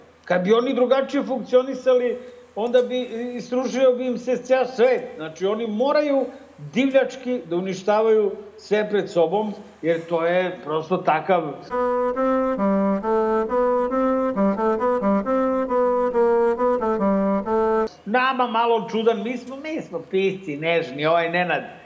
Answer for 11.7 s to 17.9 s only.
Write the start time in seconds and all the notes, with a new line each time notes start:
11.70 B3
12.15 C4
12.57 G3
13.01 A3
13.48 B3
13.89 C4
14.35 G3
14.56 A3
14.78 B3
15.00 G3
15.24 C4
15.67 B3
16.12 A#3
16.56 B3
16.80 A3
16.98 G3
17.44 A3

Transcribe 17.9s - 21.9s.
nama malo čudan, mi smo, mi smo pisci, nežni, ovaj Nenad